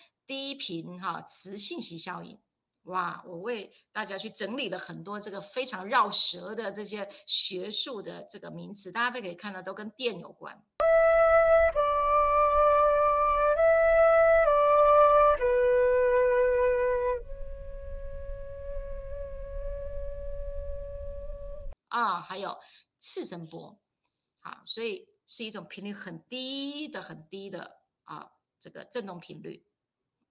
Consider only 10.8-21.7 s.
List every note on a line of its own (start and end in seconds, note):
10.80 11.71 E5
11.74 13.56 D5
13.56 14.45 E5
14.45 15.36 D5
15.39 17.18 B4
17.18 21.73 C#5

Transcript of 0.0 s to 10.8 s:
低频哈磁信息效应。哇，我为大家去整理了很多这个非常绕舌的这些学术的这个名词，大家都可以看到，都跟电有关